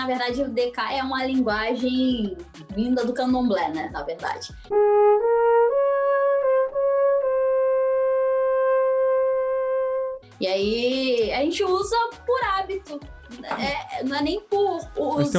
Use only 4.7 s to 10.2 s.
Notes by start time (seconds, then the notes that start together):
4.70 G#4
5.20 A#4
5.69 C#5
6.42 C5
6.72 C#5
7.21 C5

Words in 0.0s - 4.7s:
verdade, o DK é uma linguagem vinda do candomblé, né? Na verdade.